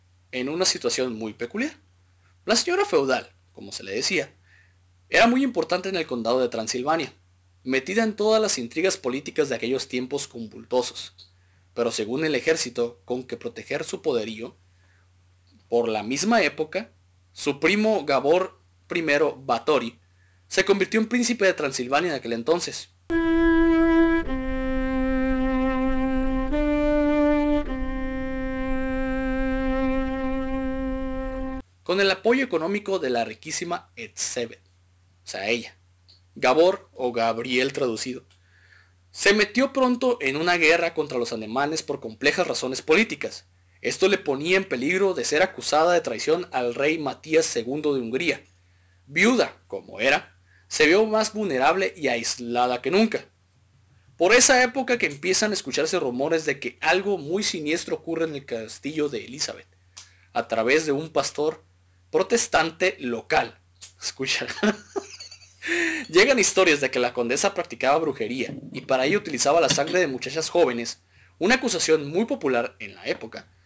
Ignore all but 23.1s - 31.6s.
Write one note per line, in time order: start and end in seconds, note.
23.10 24.23 E4
24.26 26.51 C4
26.51 27.64 D4
27.66 31.61 C4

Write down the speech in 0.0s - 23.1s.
en una situación muy peculiar. La señora feudal, como se le decía, era muy importante en el condado de Transilvania, metida en todas las intrigas políticas de aquellos tiempos convultosos. Pero según el ejército, con que proteger su poderío, por la misma época, su primo Gabor I Batori se convirtió en príncipe de Transilvania en aquel entonces,